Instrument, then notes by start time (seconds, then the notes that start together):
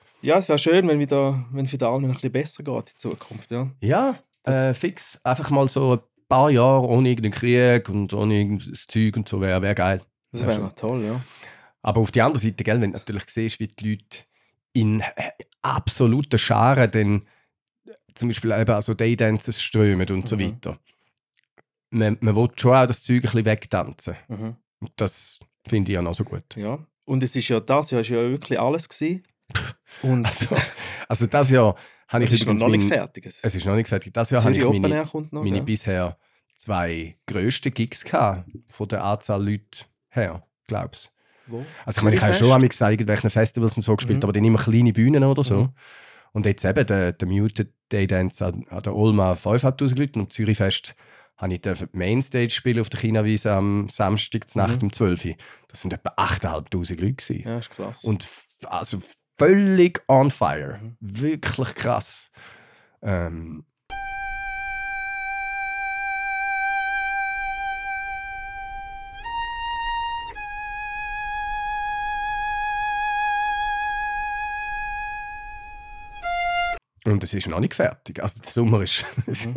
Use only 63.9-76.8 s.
violin
63.90 G5
69.23 A#5
70.34 G#5
76.22 F5